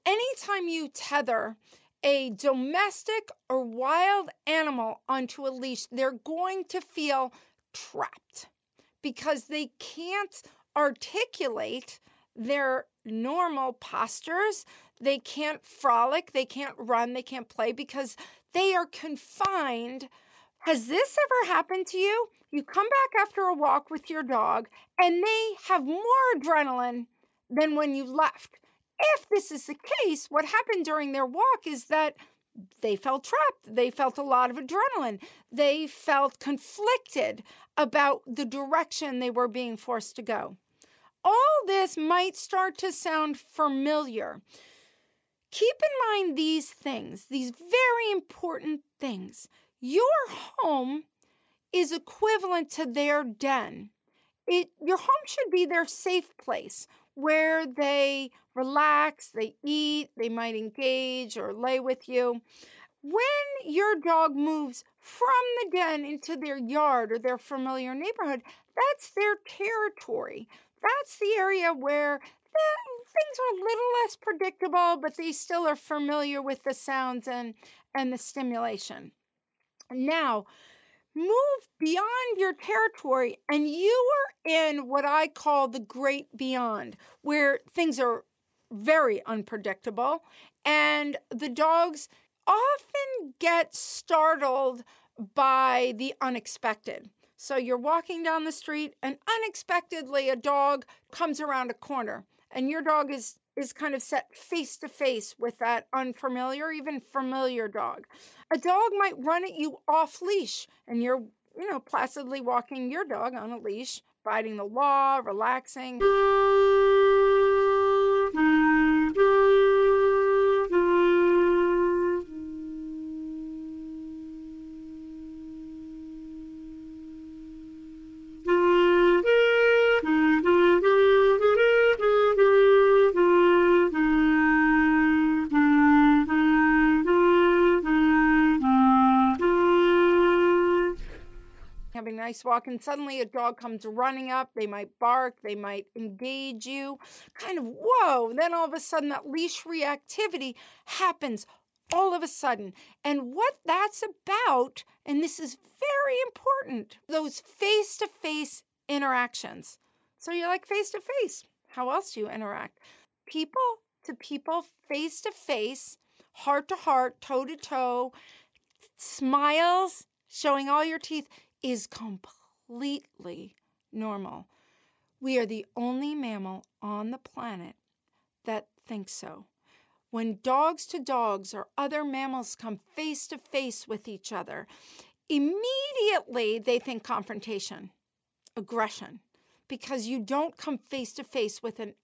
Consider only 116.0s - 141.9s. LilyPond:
\new Staff \with { instrumentName = "clarinet" } { \time 4/4 \tempo 4 = 77 g'2. dis'4 | g'2 f'2 | dis'1~ | dis'1 |
f'4 ais'4 dis'8 f'8 g'8. gis'16 | ais'8 gis'8 g'4 f'4 dis'4~ | dis'4 d'4 dis'4 f'4 | dis'4 c'4 f'2 | }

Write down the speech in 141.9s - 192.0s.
having a nice walk, and suddenly a dog comes running up. They might bark, they might engage you. Kind of, whoa. Then all of a sudden, that leash reactivity happens all of a sudden. And what that's about, and this is very important, those face to face interactions. So you're like face to face. How else do you interact? People to people, face to face, heart to heart, toe to toe, smiles, showing all your teeth is completely normal. We are the only mammal on the planet that thinks so. When dogs to dogs or other mammals come face to face with each other, immediately they think confrontation aggression because you don't come face to face with an